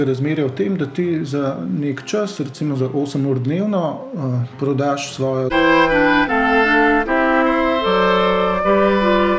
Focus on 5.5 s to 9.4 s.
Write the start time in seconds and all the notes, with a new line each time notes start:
5.50 E3 E4 C5 G5
5.89 D4 B4
6.26 A3 C4 A4 F5
6.63 D4
7.04 C4 E4 G4 E5
7.44 C5
7.79 F#3 A4 D5
8.64 G3 G4 B4
9.00 F4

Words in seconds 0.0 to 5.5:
razmerja v tem, da ti za nek čas, recimo za 8 ur dnevno, eh, prodaš svojo